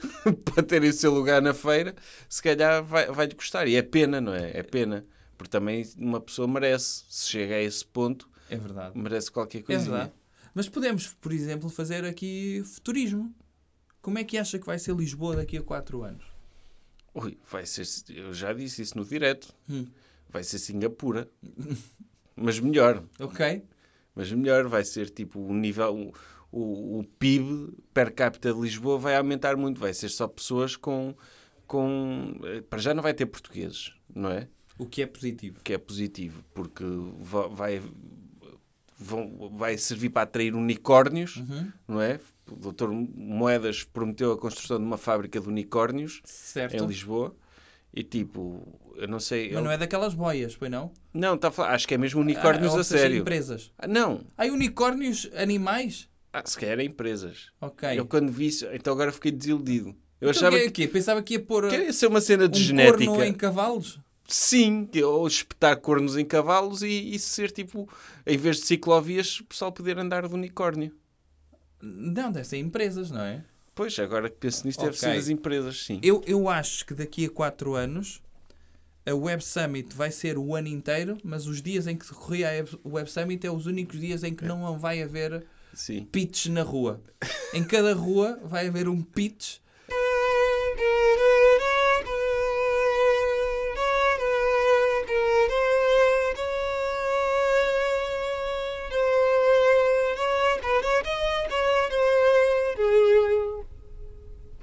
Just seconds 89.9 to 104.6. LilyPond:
\new Staff \with { instrumentName = "violin" } { \time 4/4 \tempo 4 = 140 b'2 ais'4 b'4 | cis''4 b'2.~ | b'4 cis''4 b'2 | ais'4 c''2 cis''4~ |
cis''1~ | cis''4 c''2. | cis''4 b'8 cis''8 dis''4 cis''4 | c''2 gis'2 | }